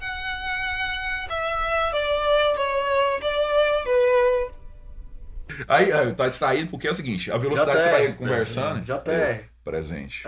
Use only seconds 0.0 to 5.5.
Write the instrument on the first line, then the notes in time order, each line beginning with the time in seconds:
violin
0.00 F#5
1.29 E5
1.92 D5
2.56 C#5
3.21 D5
3.85 B4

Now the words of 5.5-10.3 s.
Aí, aí, tá distraído porque é o seguinte, a velocidade que você vai conversando. JR. é, Presente.